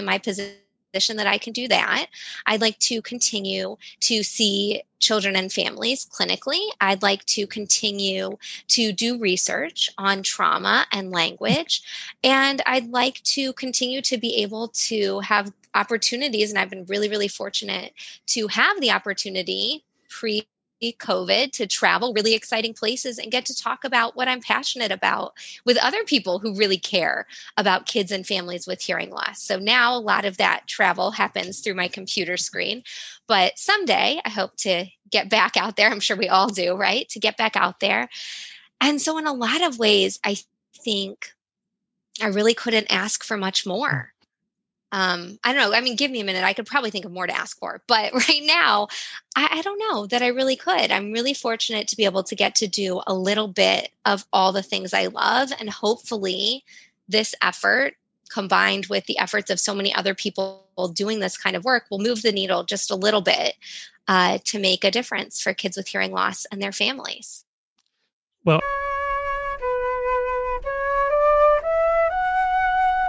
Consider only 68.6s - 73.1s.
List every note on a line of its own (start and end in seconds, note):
68.60 69.58 C#5
69.60 70.60 B4
70.64 71.10 C#5
71.10 71.60 D5
71.62 72.09 E5
72.09 73.08 F#5